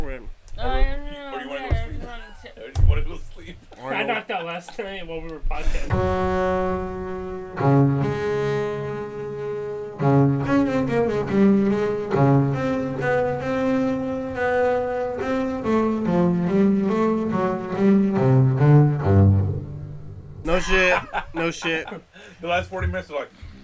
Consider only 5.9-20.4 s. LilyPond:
\new Staff \with { instrumentName = "double bass" } { \time 4/4 \tempo 4 = 142 fis1 | cis4 gis2.~ | gis4.~ gis16 cis4 cis'8 c'8 ais16~ | ais16 gis8 g4 gis4 cis4 c'16~ |
c'8. b4 c'2~ c'16 | b2 c'4 a4 | f4 g4 a4 fis4 | g4 c4 d4 g,4 | }